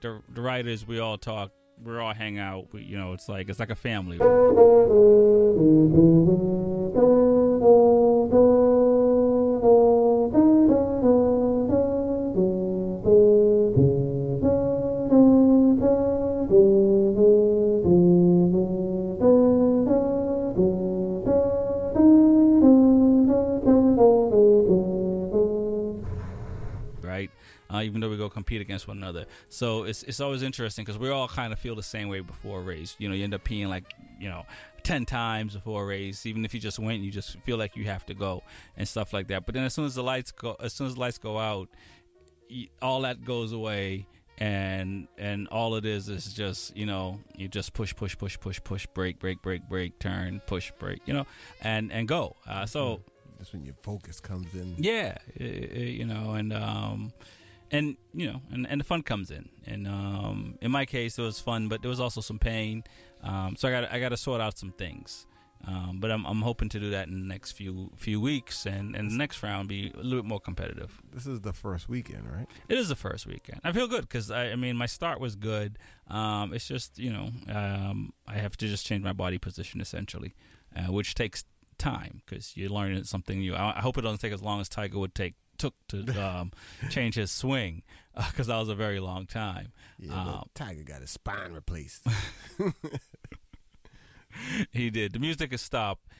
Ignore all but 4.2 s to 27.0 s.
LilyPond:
\new Staff \with { instrumentName = "tuba" } { \time 4/4 \tempo 4 = 88 b8 ais8 gis4 dis8 e8 fis4 | b4 ais4 b2 | ais4 dis'8 cis'8 b4 cis'4 | fis4 gis4 cis4 cis'4 |
c'4 cis'4 g4 gis4 | f4 fis4 b4 cis'4 | fis4 cis'4 dis'4 c'4 | cis'8 c'8 ais8 gis8 fis4 gis4 | }